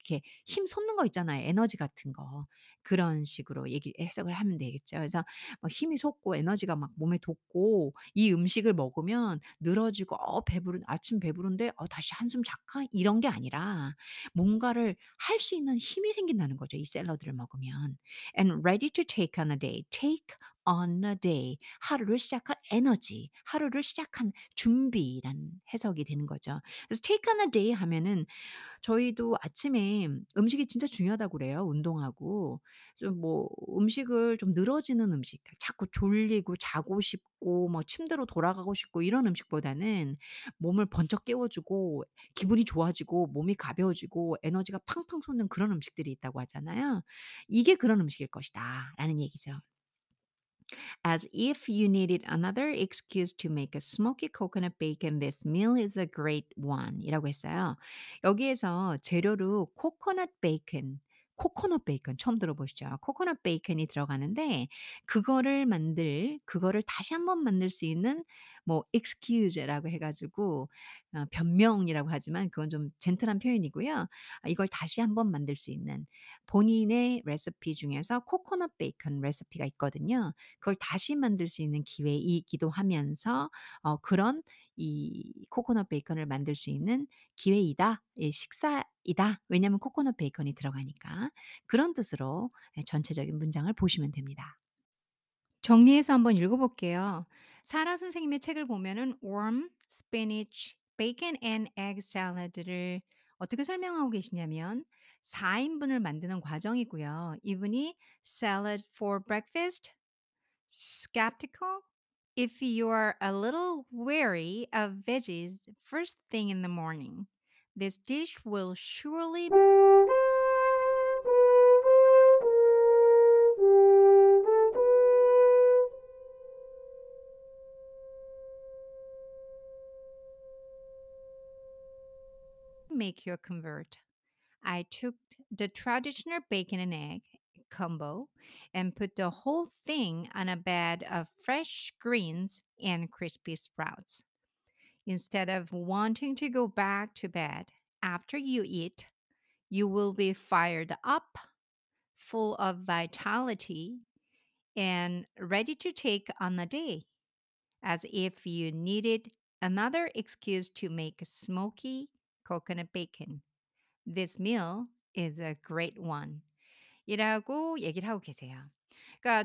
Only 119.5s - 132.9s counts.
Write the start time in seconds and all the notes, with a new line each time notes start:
119.50 G4
120.07 C5
121.25 B4
121.82 C5
122.41 A#4
123.57 G4
124.44 A4
124.75 B4
125.90 C5